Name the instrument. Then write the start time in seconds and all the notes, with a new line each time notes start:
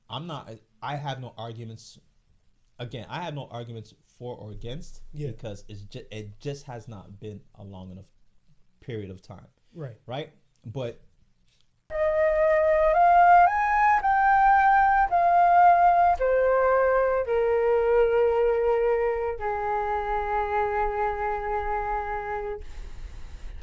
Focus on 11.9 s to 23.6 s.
flute
11.90 D#5
12.93 F5
13.46 G#5
14.01 G5
15.09 F5
16.19 C5
17.26 A#4
19.39 G#4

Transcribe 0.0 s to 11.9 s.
I'm not. I have no arguments. Again, I have no arguments for or against Yeah. because it's just it just has not been a long enough period of time. Right. right? But